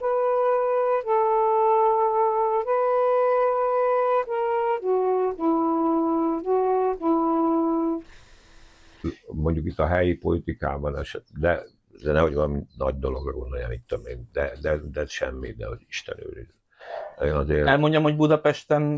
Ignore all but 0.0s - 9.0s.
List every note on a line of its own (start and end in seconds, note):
0.00 1.03 B4
1.03 2.64 A4
2.64 4.25 B4
4.26 4.79 A#4
4.79 5.33 F#4
5.35 6.41 E4
6.41 6.95 F#4
6.97 8.04 E4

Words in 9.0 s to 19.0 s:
mondjuk itt a helyi politikában, eset, de, de nehogy valami nagy dologra gondoljam, itt tudom én, de, de, de semmi, de hogy Isten őriz. Azért, Elmondjam, hogy Budapesten